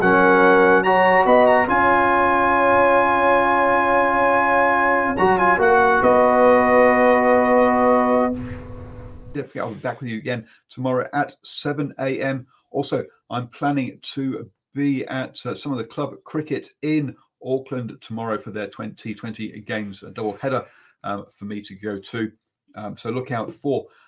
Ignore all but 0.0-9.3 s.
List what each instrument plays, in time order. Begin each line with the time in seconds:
0.00 tuba F#3, trombone C#4, horn A#4, trumpet F#5
0.83 trombone F#4, horn C#5, trumpet A#5
1.25 tuba B3, horn D#5, trumpet B5
1.46 trumpet A#5
1.67 tuba C#4, trombone F4, horn C#5, trumpet G#5
5.16 tuba F#3, trombone F#4, trumpet A#5
5.38 trombone F4, trumpet G#5
5.58 tuba A#3, trombone F#4, trumpet F#5
6.01 tuba B3, horn B4, trumpet D#5